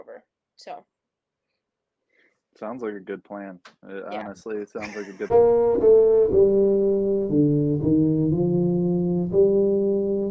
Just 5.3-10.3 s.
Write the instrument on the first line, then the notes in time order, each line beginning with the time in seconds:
tuba
5.30 A#3
5.80 A3
6.31 G3
7.29 D3
7.81 D#3
8.31 F3
9.31 G3